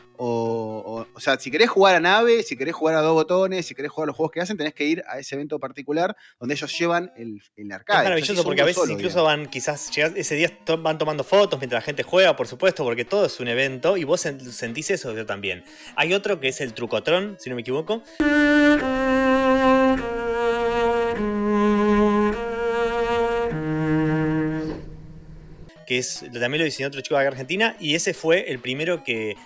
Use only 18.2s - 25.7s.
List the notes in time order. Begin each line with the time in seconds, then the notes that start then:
18.20 D4
18.80 C4
19.98 A#3
21.16 G#3
22.33 A#3
23.51 D#3